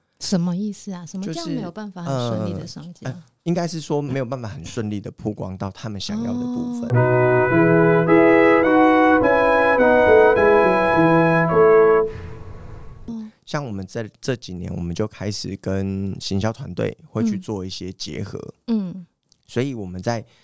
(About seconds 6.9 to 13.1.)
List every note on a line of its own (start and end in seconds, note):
6.90 7.47 B2
6.90 7.50 D#4
6.90 7.51 F#4
6.90 8.07 B4
7.50 8.07 E3
7.50 8.06 E4
7.50 8.05 G#4
8.05 8.61 E4
8.05 8.63 G#4
8.05 11.48 B4
8.05 8.62 E5
8.61 9.18 D#4
8.61 9.21 F#4
8.61 9.20 F#5
9.21 9.77 C#4
9.21 9.78 E4
9.21 9.78 G#5
9.77 10.06 B3
9.77 10.35 D#4
9.77 10.35 F#5
10.06 10.35 A3
10.35 10.62 G#3
10.35 12.06 E4
10.35 11.48 G#5
10.62 10.91 F#3
10.93 11.50 E3
11.48 12.08 A3
11.48 12.08 A4
11.48 12.05 C#5